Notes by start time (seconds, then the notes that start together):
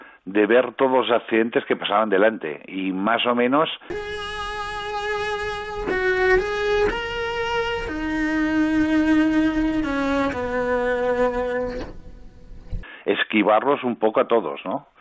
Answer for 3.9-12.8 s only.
3.90 G#4
5.90 F#4
6.38 G#4
6.90 A#4
7.87 D#4
9.83 C#4
10.32 B3